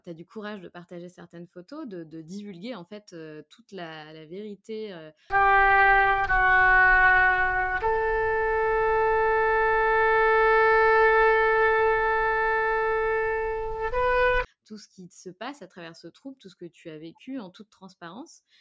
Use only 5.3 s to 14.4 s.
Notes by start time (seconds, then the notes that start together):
5.30 G4
6.28 F#4
7.81 A4
13.92 B4